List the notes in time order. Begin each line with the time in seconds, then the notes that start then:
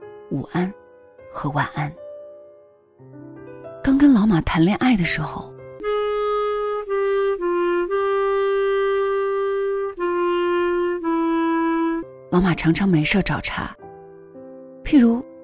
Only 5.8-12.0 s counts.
5.80 G#4
6.86 G4
7.38 F4
7.87 G4
9.97 F4
11.00 E4